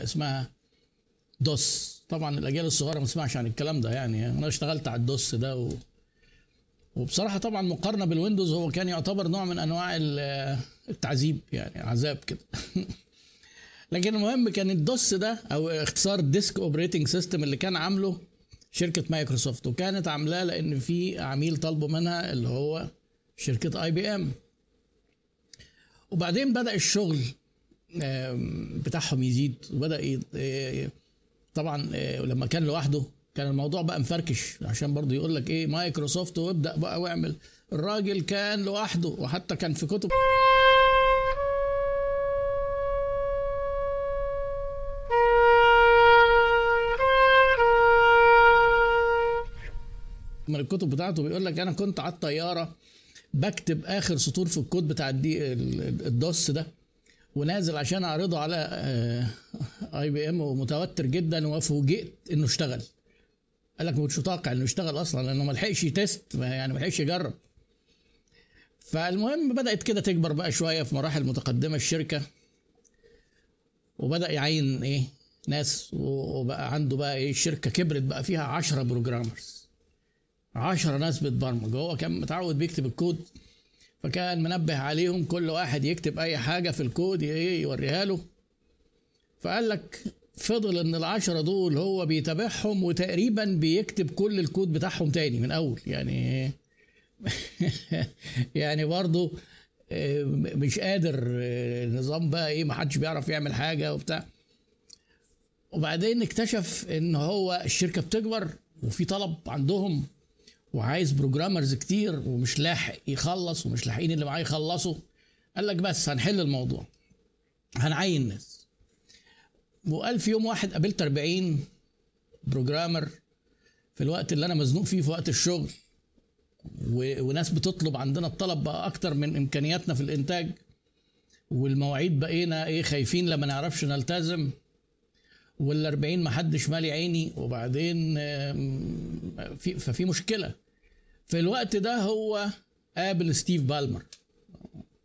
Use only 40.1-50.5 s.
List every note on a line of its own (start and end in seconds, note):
40.10 41.34 C5
41.34 45.09 C#5
45.09 46.97 A#4
46.98 47.57 C5
47.57 49.45 A#4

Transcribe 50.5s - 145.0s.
من الكتب بتاعته بيقول لك أنا كنت على الطيارة بكتب آخر سطور في الكود بتاع الدي ال DOS ده ونازل عشان أعرضه على IBM ومتوتر جدا وفوجئت إنه اشتغل. قال لك ما كنتش متوقع إنه يشتغل أصلا لأنه ما لحقش ي test يعني ما لحقش يجرب. فالمهم بدأت كده تكبر بقى شوية في مراحل متقدمة الشركة. وبدأ يعين إيه ناس وبقى عنده بقى إيه الشركة كبرت بقى فيها 10 programmers 10 ناس بتبرمج هو كان متعود بيكتب الكود فكان منبه عليهم كل واحد يكتب أي حاجة في الكود يوريها له. فقال لك فضل إن العشرة دول هو بيتابعهم وتقريبا بيكتب كل الكود بتاعهم تاني من أول. يعني يعني برضه آه، مش قادر النظام آه، بقى إيه محدش بيعرف يعمل حاجة وبتاع. وبعدين اكتشف إن هو الشركة بتكبر وفي طلب عندهم. وعايز بروجرامرز كتير ومش لاحق يخلص ومش لاحقين اللي معاه يخلصوا. قال لك بس هنحل الموضوع. هنعين ناس وقال في يوم واحد قابلت 40 بروجرامر في الوقت اللي أنا مزنوق فيه في وقت الشغل. و... وناس بتطلب عندنا الطلب بقى أكتر من إمكانياتنا في الإنتاج. والمواعيد بقينا إيه خايفين لما نعرفش نلتزم. وال 40 ما حدش مالي عيني وبعدين في ففي مشكلة. في الوقت ده هو قابل ستيف بالمر.